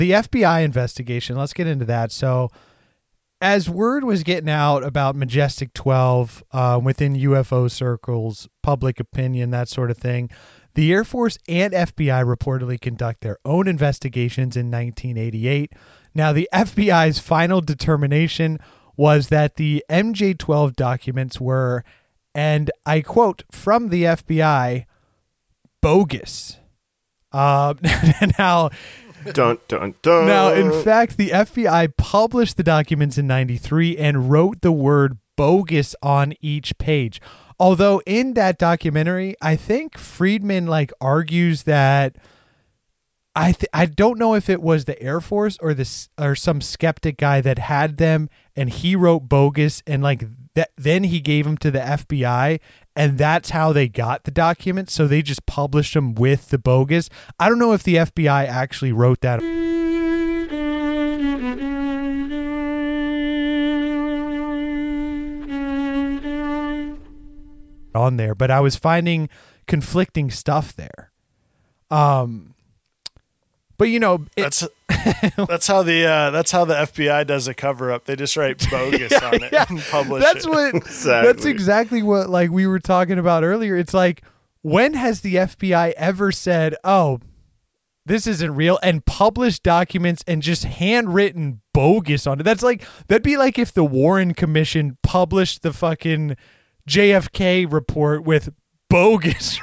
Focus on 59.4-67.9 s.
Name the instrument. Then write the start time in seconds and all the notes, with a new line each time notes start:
viola
59.40 E4
60.50 D4
61.19 C#4
61.39 B3
61.58 C#4
62.28 D4
65.48 C#4
66.23 D4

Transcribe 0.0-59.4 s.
the FBI investigation, let's get into that. So, as word was getting out about Majestic 12 uh, within UFO circles, public opinion, that sort of thing, the Air Force and FBI reportedly conduct their own investigations in 1988. Now, the FBI's final determination was that the MJ 12 documents were, and I quote from the FBI, bogus. Uh, now, Dun dun dun. now, in fact, the FBI published the documents in 93 and wrote the word bogus on each page. Although in that documentary, I think Friedman like argues that I th- I don't know if it was the Air Force or this or some skeptic guy that had them and he wrote bogus and like that then he gave them to the FBI and that's how they got the documents so they just published them with the bogus. I don't know if the FBI actually wrote that